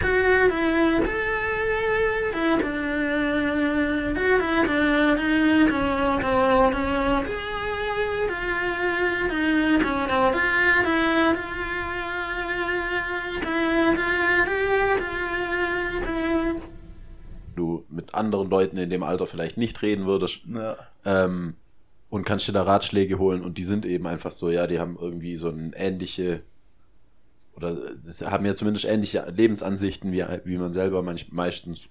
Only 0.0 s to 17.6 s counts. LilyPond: \new Staff \with { instrumentName = "cello" } { \time 4/4 \tempo 4 = 116 fis'4 e'4 a'2~ | a'8 e'8 d'2. | fis'8 e'8 d'4 dis'4 cis'4 | c'4 cis'4 gis'2 |
f'2 dis'4 cis'8 c'8 | f'4 e'4 f'2~ | f'2 e'4 f'4 | g'4 f'2 e'4 | }